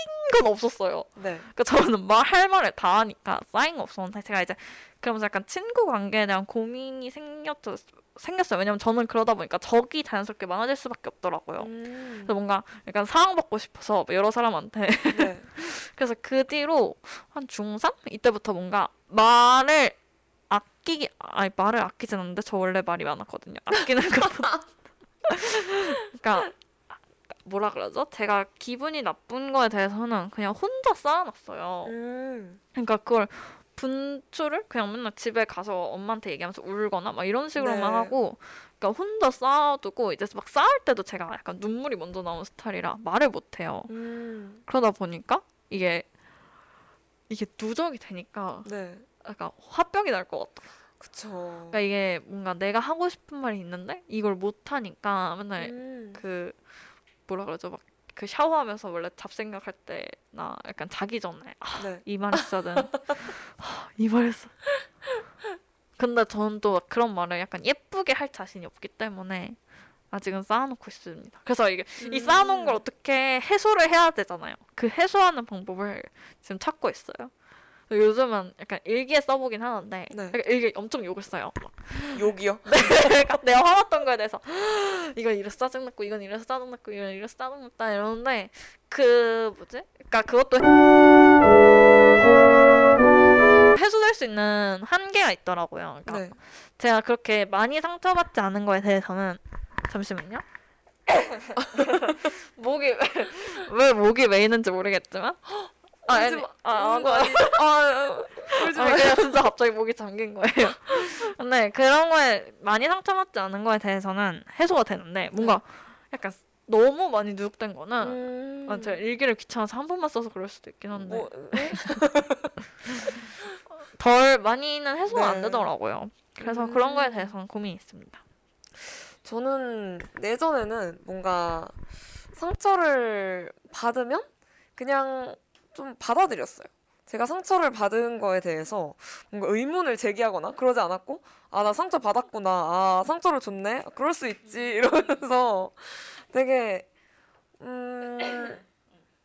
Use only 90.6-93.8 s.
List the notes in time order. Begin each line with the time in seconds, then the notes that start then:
90.60 D4 F#4 F#5
91.40 G#3 B4 E5
92.20 A#3 C#4 C#5
92.97 B3 D4 F#4 D5
93.37 E4 G#4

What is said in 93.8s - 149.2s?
해소될 수 있는 한계가 있더라고요. 그러니까 네. 제가 그렇게 많이 상처받지 않은 거에 대해서는 잠시만요. 목이 왜, 왜 목이 메이는지 모르겠지만 아, 울지 아니, 마. 아, 거 아, 아니죠? 아, 울지 아, 마. 그냥 진짜 갑자기 목이 잠긴 거예요. 근데 그런 거에 많이 상처받지 않은 거에 대해서는 해소가 되는데 뭔가 약간 너무 많이 누적된 거는 음. 아, 제가 일기를 귀찮아서 한 번만 써서 그럴 수도 있긴 한데 뭐, 네? 덜 많이는 해소가 안 네. 되더라고요. 그래서 음. 그런 거에 대해서는 고민이 있습니다. 저는 예전에는 뭔가 상처를 받으면 그냥 좀 받아들였어요. 제가 상처를 받은 거에 대해서 뭔가 의문을 제기하거나 그러지 않았고, 아, 나 상처 받았구나. 아, 상처를 줬네. 아, 그럴 수 있지. 이러면서 되게, 음,